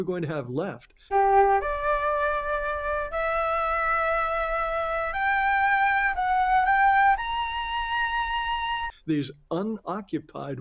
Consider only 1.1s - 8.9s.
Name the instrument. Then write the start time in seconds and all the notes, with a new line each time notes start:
flute
1.10 G4
1.60 D5
3.11 E5
5.13 G5
6.15 F#5
6.65 G5
7.16 A#5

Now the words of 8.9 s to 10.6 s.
These unoccupied